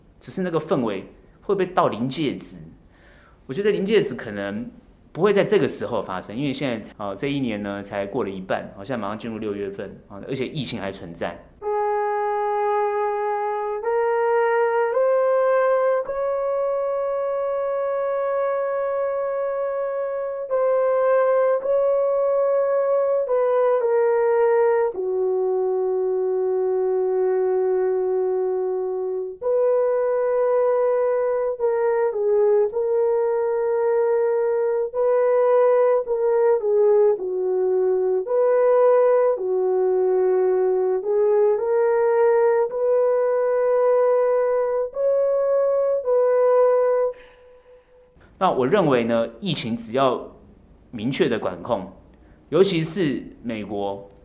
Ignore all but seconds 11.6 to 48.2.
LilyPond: \new Staff \with { instrumentName = "horn" } { \time 4/4 \tempo 4 = 54 gis'2 ais'4 c''4 | cis''1 | c''4 cis''4. b'8 ais'4 | fis'1 |
b'2 ais'8 gis'8 ais'4~ | ais'4 b'4 ais'8 gis'8 fis'4 | b'4 fis'4. gis'8 ais'4 | b'2 cis''4 b'4 | }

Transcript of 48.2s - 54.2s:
那我认为呢，疫情只要明确的管控，尤其是美国